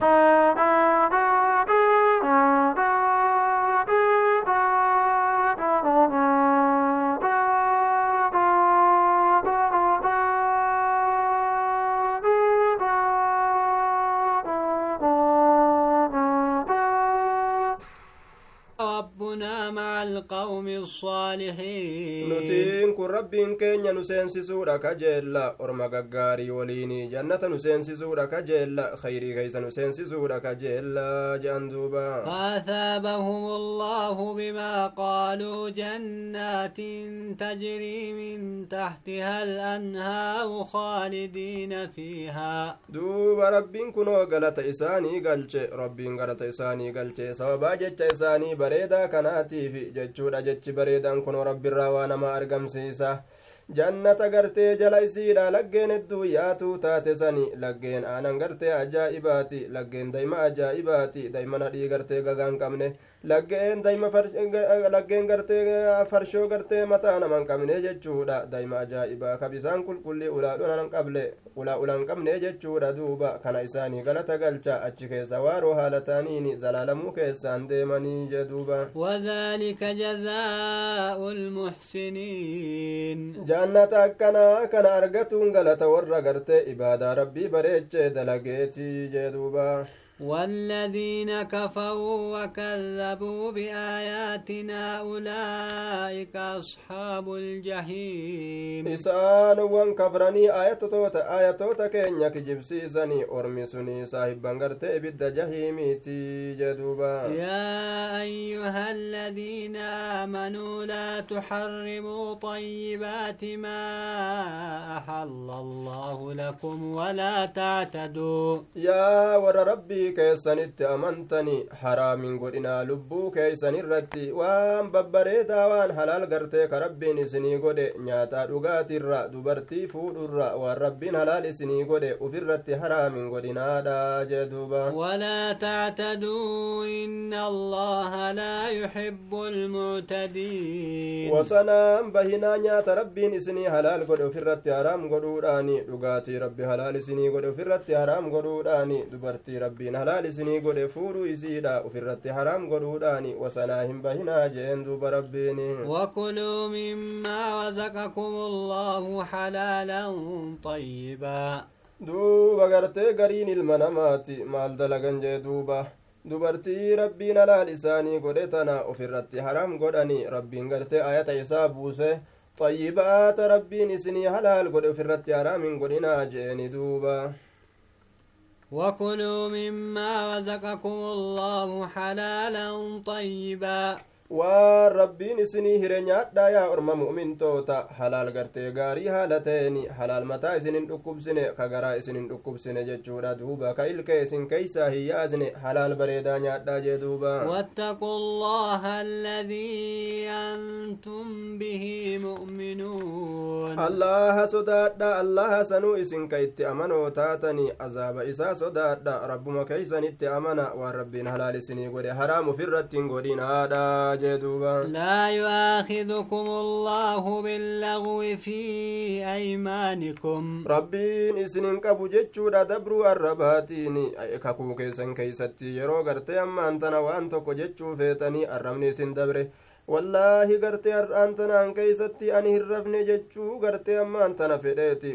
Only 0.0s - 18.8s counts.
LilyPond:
\new Staff \with { instrumentName = "trombone" } { \time 4/4 \tempo 4 = 108 dis'4 e'4 fis'4 gis'4 | cis'4 fis'2 gis'4 | fis'2 e'8 d'8 cis'4~ | cis'4 fis'2 f'4~ |
f'4 fis'8 f'8 fis'2~ | fis'2 gis'4 fis'4~ | fis'2 e'4 d'4~ | d'4 cis'4 fis'2 | }